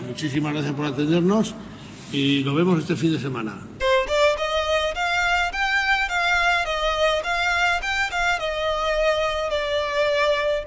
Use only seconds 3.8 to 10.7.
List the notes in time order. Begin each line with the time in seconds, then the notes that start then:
3.80 C5
4.07 D5
4.37 D#5
4.95 F5
5.52 G5
6.08 F5
6.65 D#5
7.23 F5
7.82 G5
8.11 F5
8.39 D#5
9.49 D5